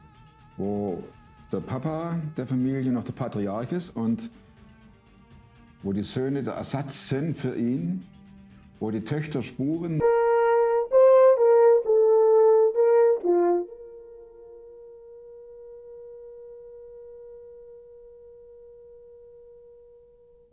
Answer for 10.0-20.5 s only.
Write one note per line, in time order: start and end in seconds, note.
10.00 10.89 A#4
10.91 11.37 C5
11.37 11.82 A#4
11.85 12.74 A4
12.74 13.20 A#4
13.23 13.68 F4
13.68 20.52 A#4